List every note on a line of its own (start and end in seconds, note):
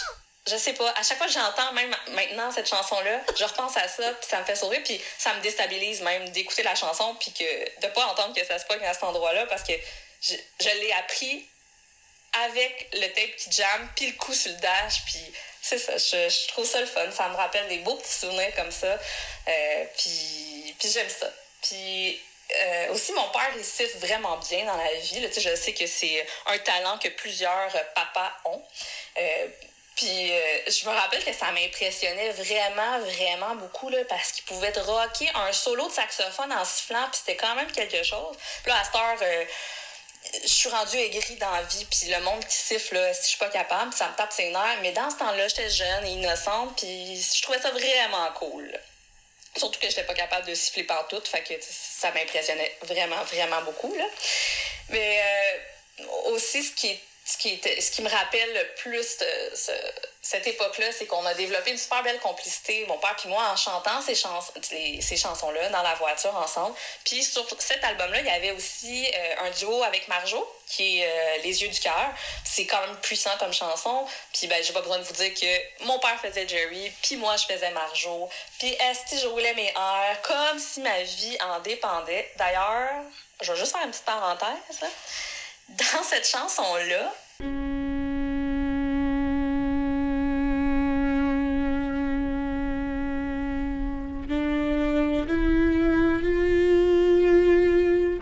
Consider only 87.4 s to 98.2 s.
87.40 94.28 C#4
94.28 95.26 D4
95.27 96.22 E4
96.22 98.19 F4